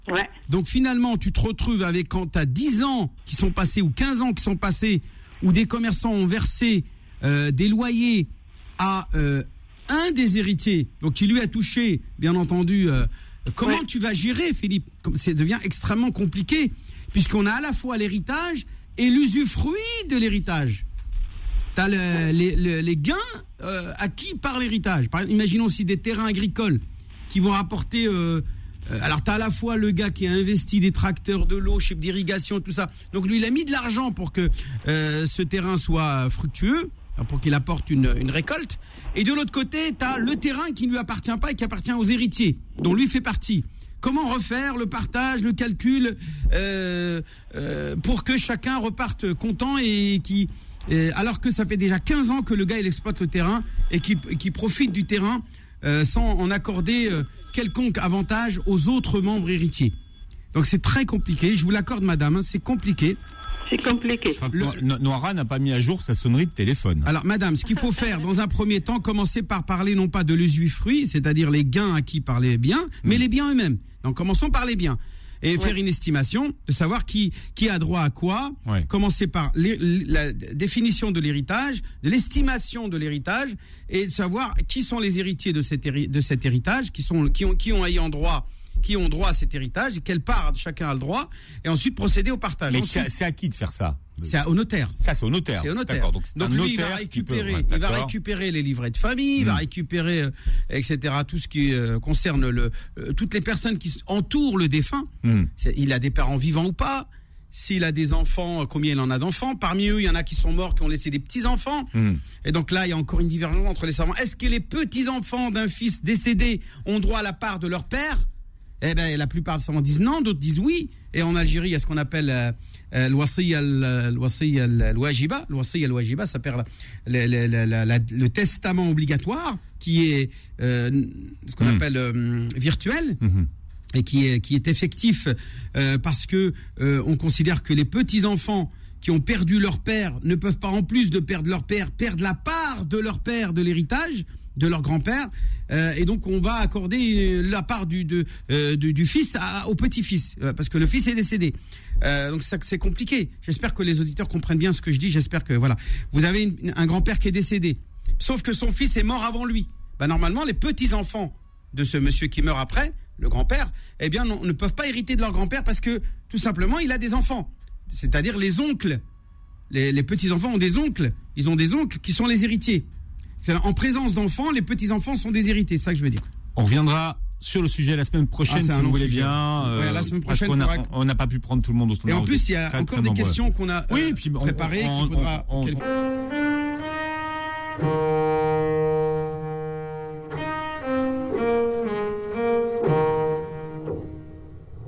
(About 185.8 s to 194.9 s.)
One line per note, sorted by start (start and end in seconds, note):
185.80 186.30 C4
186.30 186.79 D4
186.79 187.80 D#4
187.81 190.33 D#3
190.37 190.82 D#4
190.82 191.32 C4
191.37 191.85 A#3
191.85 192.34 G#3
192.34 192.85 A#3
192.87 193.87 D#3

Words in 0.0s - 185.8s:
Donc finalement, tu te retrouves avec quand tu as 10 ans qui sont passés ou 15 ans qui sont passés où des commerçants ont versé euh, des loyers à euh, un des héritiers, donc qui lui a touché, bien entendu. Comment Ouais. tu vas gérer, Philippe Comme Ça devient extrêmement compliqué puisqu'on a à la fois l'héritage et l'usufruit de l'héritage. T'as le, les, le- les gains euh, acquis par l'héritage. Par exemple, imaginons aussi des terrains agricoles qui vont rapporter euh, euh, alors t'as à la fois le gars qui a investi des tracteurs de l'eau, chef d'irrigation, tout ça. Donc lui, il a mis de l'argent pour que euh, ce terrain soit fructueux, pour qu'il apporte une, une récolte. Et de l'autre côté, t'as le terrain qui ne lui appartient pas et qui appartient aux héritiers, dont lui fait partie. Comment refaire le partage, le calcul, euh, euh, pour que chacun reparte content et qui, euh, alors que ça fait déjà 15 ans que le gars il exploite le terrain et qui, qui profite du terrain euh, sans en accorder euh, quelconque avantage aux autres membres héritiers. Donc c'est très compliqué. Je vous l'accorde, madame, hein, c'est compliqué. C'est compliqué. No- Noira n'a pas mis à jour sa sonnerie de téléphone. Alors, madame, ce qu'il faut faire dans un premier temps, commencer par parler non pas de l'usufruit, c'est-à-dire les gains acquis par les biens, mais les biens eux-mêmes. Donc, commençons par les biens. Et faire une estimation de savoir qui, qui a droit à quoi. Ouais. Commencer par la définition de l'héritage, de l'estimation de l'héritage, et de savoir qui sont les héritiers de cet, héri- de cet héritage, qui sont, qui ont, qui ont ayant droit, qui ont droit à cet héritage, et quelle part chacun a le droit, et ensuite procéder au partage. Mais c'est à qui de faire ça? c'est au notaire. Ça, c'est au notaire. C'est au notaire. Donc, lui, il va peut- récupérer, il va récupérer les livrets de famille, il va Mm. récupérer, euh, etc. Tout ce qui euh, concerne le, euh, toutes les personnes qui entourent le défunt. Hmm. C'est- Il a des parents vivants ou pas? S'il a des enfants, combien il en a d'enfants? Parmi eux, il y en a qui sont morts, qui ont laissé des petits enfants. Hmm. Et donc là, il y a encore une divergence entre les savants. Est-ce que les petits enfants d'un fils décédé ont droit à la part de leur père? Eh ben, la plupart des savants disent non, d'autres disent oui. Et en Algérie, il y a ce qu'on appelle euh, euh, al-wajiba. L'wasiyya al-wajiba, ça perd le- la- la- le testament obligatoire qui est euh, ce qu'on Mm. appelle euh, virtuel Mhm. et qui est qui est effectif euh, parce que euh, on considère que les petits enfants qui ont perdu leur père ne peuvent pas en plus de perdre leur père perdre la part de leur père de l'héritage de leur grand-père euh, et donc on va accorder la part du de, euh, du, fils au petit-fils euh, parce que le fils est décédé donc c'est compliqué j'espère que les auditeurs comprennent bien ce que je dis j'espère que voilà vous avez un grand-père qui est décédé sauf que son fils est mort avant lui bah, normalement les petits enfants de ce monsieur qui meurt après, le grand-père, eh bien, ne peuvent pas hériter de leur grand-père parce que, tout simplement, il a des enfants. C'est-à-dire les oncles. Les, les petits-enfants ont des oncles. Ils ont des oncles qui sont les héritiers. En présence d'enfants, les petits-enfants sont des héritiers. C'est ça que je veux dire. On reviendra sur le sujet la semaine Ah, prochaine, un si vous voulez sujet. bien. euh, Ouais, la semaine parce prochaine, faudra- on n'a pas pu prendre tout le monde au Et en plus, il y a très, encore très des nombreux. questions qu'on a Oui, euh, et puis on- préparées on- qu'il faudra, on, il on-